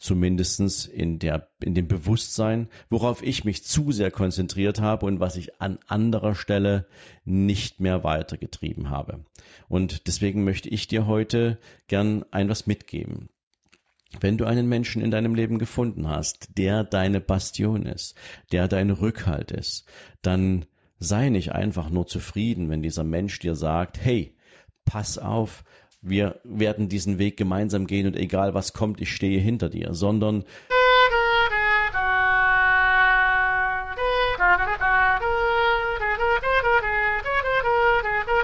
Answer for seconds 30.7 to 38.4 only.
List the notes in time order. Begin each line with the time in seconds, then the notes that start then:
30.70 B4
31.10 A#4
31.49 G#4
31.93 F#4
33.96 B4
34.38 F4
34.57 F#4
34.66 G#4
34.80 F#4
35.20 A#4
36.00 G#4
36.18 A#4
36.42 C5
36.62 A#4
36.81 G#4
37.24 C#5
37.43 C5
37.63 A#4
38.03 G#4
38.27 A#4